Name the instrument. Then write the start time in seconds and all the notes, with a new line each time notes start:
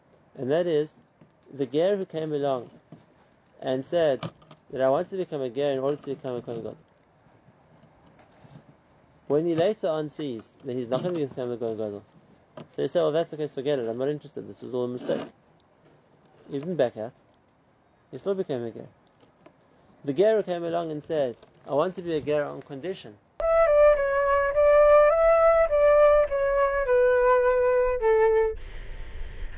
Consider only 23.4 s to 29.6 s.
flute
23.40 E5
23.66 D5
23.96 C#5
24.54 D5
25.10 E5
25.69 D5
26.29 C#5
26.86 B4
28.00 A4